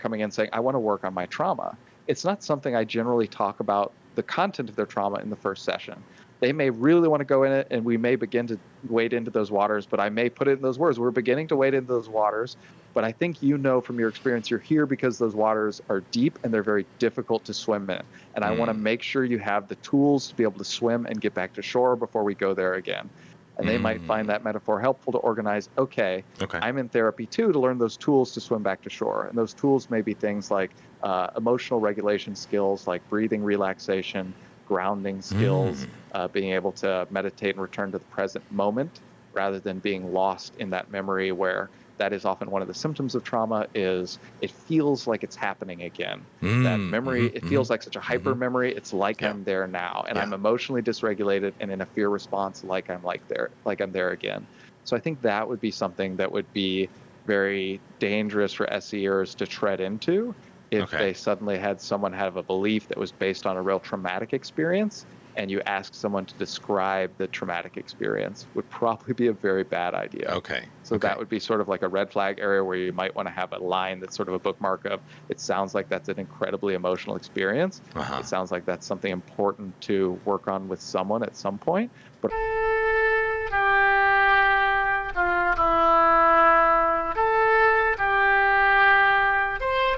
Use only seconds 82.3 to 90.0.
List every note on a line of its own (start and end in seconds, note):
82.30 83.51 A4
83.51 85.13 G4
85.15 85.55 F4
85.56 87.15 E4
87.15 87.96 A4
87.98 89.60 G4
89.60 89.97 C5